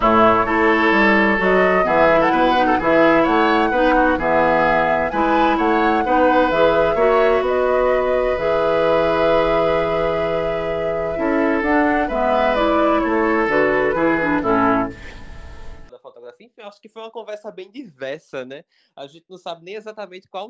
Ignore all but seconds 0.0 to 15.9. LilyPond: <<
  \new Staff \with { instrumentName = "flute" } { \time 4/4 \tempo 4 = 129 cis''2. dis''4 | e''8. fis''4~ fis''16 e''4 fis''4~ | fis''4 e''2 gis''4 | fis''2 e''2 |
dis''2 e''2~ | e''1~ | e''4 fis''4 e''4 d''4 | cis''4 b'2 a'4 | }
  \new Staff \with { instrumentName = "oboe" } { \time 4/4 e'4 a'2. | gis'8. a'16 b'8. a'16 gis'4 cis''4 | b'8 fis'8 gis'2 b'4 | cis''4 b'2 cis''4 |
b'1~ | b'1 | a'2 b'2 | a'2 gis'4 e'4 | }
  \new Staff \with { instrumentName = "clarinet" } { \time 4/4 a4 e'2 fis'4 | b8 e'4 dis'8 e'2 | dis'4 b2 e'4~ | e'4 dis'4 gis'4 fis'4~ |
fis'2 gis'2~ | gis'1 | e'4 d'4 b4 e'4~ | e'4 fis'4 e'8 d'8 cis'4 | }
  \new Staff \with { instrumentName = "bassoon" } { \time 4/4 a,4 a4 g4 fis4 | e4 b,4 e4 a4 | b4 e2 gis4 | a4 b4 e4 ais4 |
b2 e2~ | e1 | cis'4 d'4 gis2 | a4 d4 e4 a,4 | }
>>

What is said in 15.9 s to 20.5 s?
da fotografia. Enfim, acho que foi uma conversa bem diversa, né? A gente não sabe nem exatamente qual